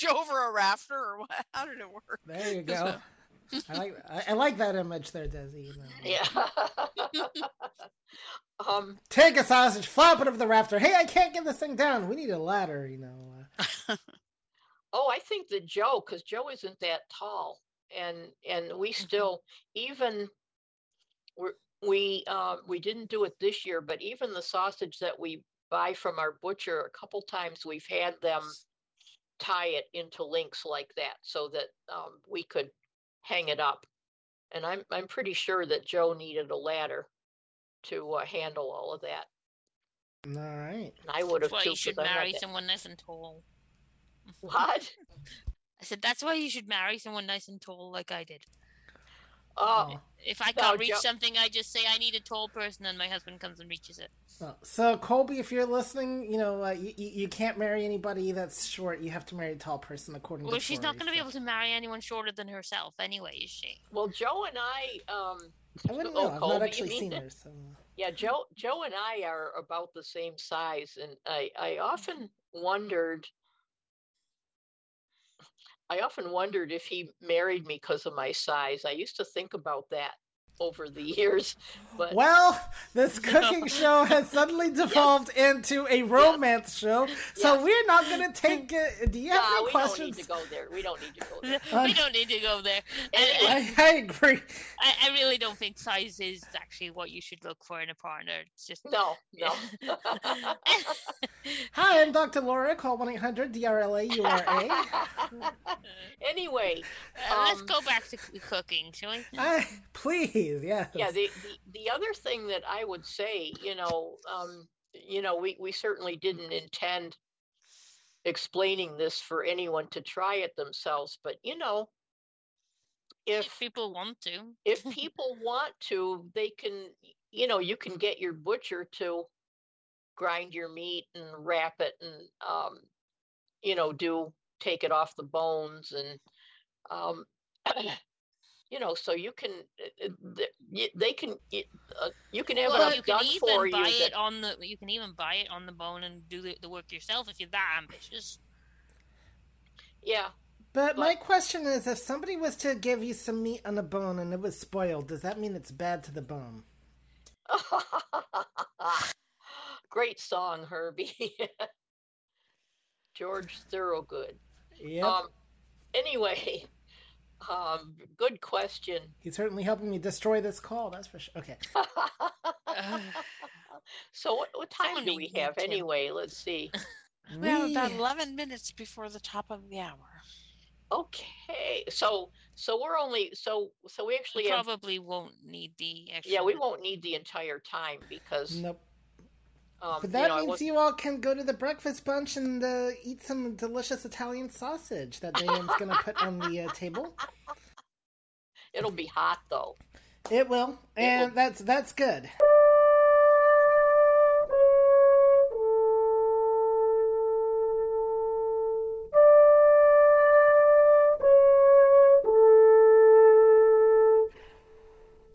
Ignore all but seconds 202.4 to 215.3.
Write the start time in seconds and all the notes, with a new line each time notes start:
202.40 D5
204.49 C#5
205.51 A4
209.12 D5
211.20 C#5
212.24 A4